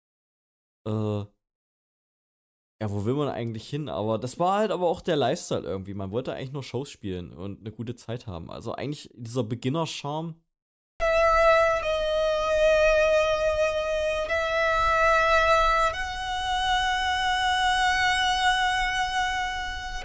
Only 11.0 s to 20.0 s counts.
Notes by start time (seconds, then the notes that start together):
11.00 E5
11.82 D#5
14.28 E5
15.92 F#5